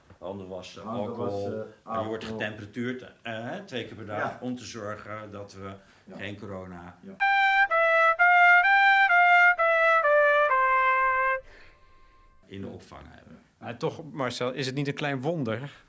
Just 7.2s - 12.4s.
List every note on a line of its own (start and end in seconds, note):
7.20 7.67 G5
7.69 8.16 E5
8.18 8.63 F5
8.63 9.08 G5
9.08 9.55 F5
9.57 10.03 E5
10.03 10.49 D5
10.49 11.42 C5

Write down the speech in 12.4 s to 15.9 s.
in de opvang hebben. Maar toch, Marcel, is het niet een klein wonder?